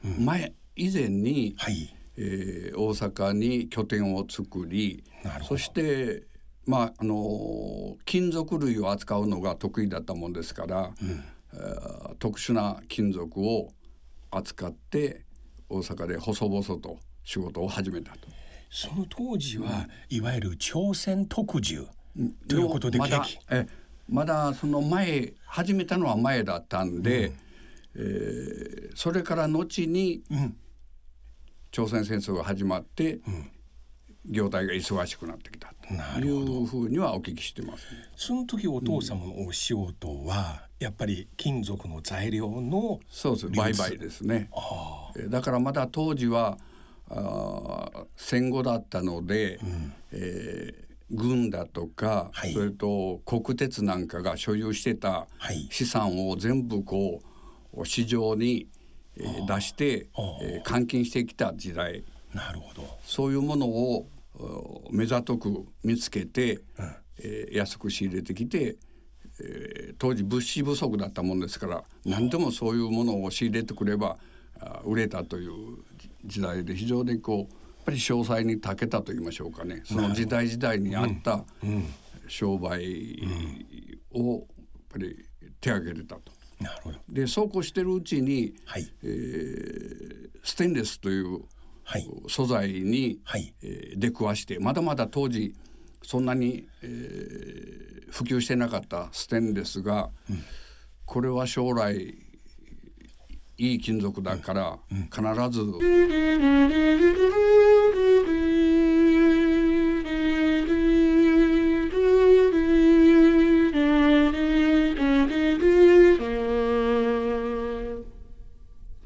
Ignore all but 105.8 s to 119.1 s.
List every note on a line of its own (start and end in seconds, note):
105.80 106.09 F4
106.09 106.39 D#4
106.39 106.69 C#4
106.69 106.99 D#4
106.99 107.14 F4
107.16 107.31 F#4
107.31 107.92 G#4
107.93 108.24 F#4
108.25 110.04 E4
110.04 110.66 D#4
110.67 111.89 E4
111.91 112.52 F#4
112.52 113.73 E4
113.73 114.33 D4
114.33 114.94 D#4
114.97 115.28 C#4
115.29 115.59 D#4
115.60 116.19 F4
116.19 118.02 A#3